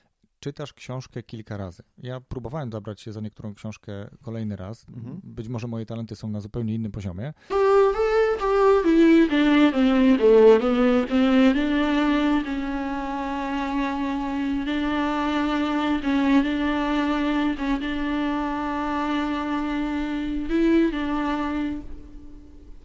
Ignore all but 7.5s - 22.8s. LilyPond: \new Staff \with { instrumentName = "viola" } { \time 4/4 \tempo 4 = 134 g'4 a'4 g'4 e'4 | d'4 c'4 a4 b4 | c'4 d'2 cis'4~ | cis'1 |
d'2. cis'4 | d'2~ d'8 cis'8 d'4~ | d'1~ | d'4 e'4 d'2 | }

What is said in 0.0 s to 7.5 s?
czytasz książkę kilka razy. Ja próbowałem zabrać się za niektórą książkę kolejny raz. Mhm. Być może moje talenty są na zupełnie innym poziomie,